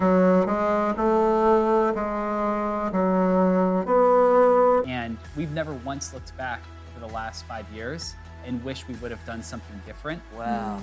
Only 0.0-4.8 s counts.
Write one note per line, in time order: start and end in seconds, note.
0.00 0.46 F#3
0.46 0.94 G#3
0.97 1.94 A3
1.94 2.91 G#3
2.92 3.85 F#3
3.85 4.82 B3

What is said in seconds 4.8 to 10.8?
And we've never once looked back over the last five years and wish we would have done something different Wow.